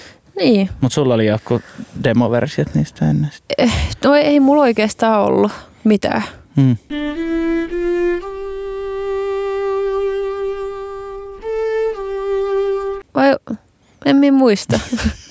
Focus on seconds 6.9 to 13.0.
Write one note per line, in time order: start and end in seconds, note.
6.90 7.15 D4
7.15 7.68 E4
7.70 8.21 F4
8.21 11.39 G4
11.42 11.94 A4
11.94 13.00 G4